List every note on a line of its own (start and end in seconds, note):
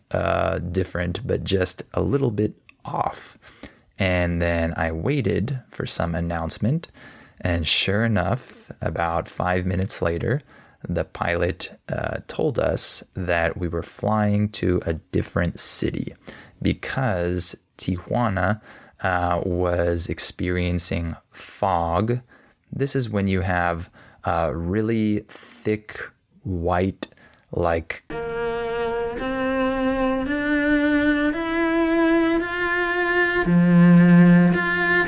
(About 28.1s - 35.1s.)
28.10 29.17 A#3
29.19 30.26 C4
30.26 31.33 D4
31.33 32.40 E4
32.40 33.45 F4
33.45 34.52 F3
34.53 35.07 F4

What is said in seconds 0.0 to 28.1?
uh, different, but just a little bit off. And then I waited for some announcement. And sure enough, about five minutes later, the pilot uh, told us that we were flying to a different city because Tijuana uh, was experiencing fog. This is when you have a really thick white, like